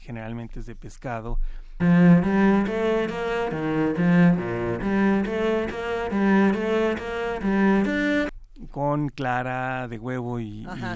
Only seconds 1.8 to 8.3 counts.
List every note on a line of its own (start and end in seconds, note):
1.80 2.23 F3
2.23 2.66 G3
2.66 3.09 A3
3.09 3.51 A#3
3.51 3.94 D#3
3.97 4.37 F3
4.37 4.80 A#2
4.81 5.24 G3
5.25 5.68 A3
5.70 6.10 A#3
6.10 6.54 G3
6.54 6.97 A3
6.98 7.41 A#3
7.42 7.85 G3
7.85 8.28 D4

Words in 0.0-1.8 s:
generalmente es de pescado,